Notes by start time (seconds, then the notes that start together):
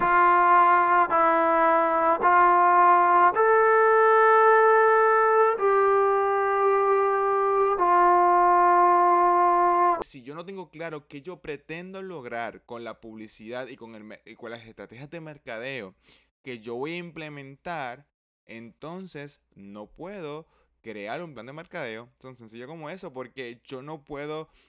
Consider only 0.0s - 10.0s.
0.00 F4
1.09 E4
2.22 F4
3.35 A4
5.58 G4
7.78 F4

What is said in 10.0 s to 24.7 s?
si yo no tengo claro qué yo pretendo lograr con la publicidad y con, el, y con las estrategias de mercadeo que yo voy a implementar, entonces no puedo crear un plan de mercadeo tan sencillo como eso, porque yo no puedo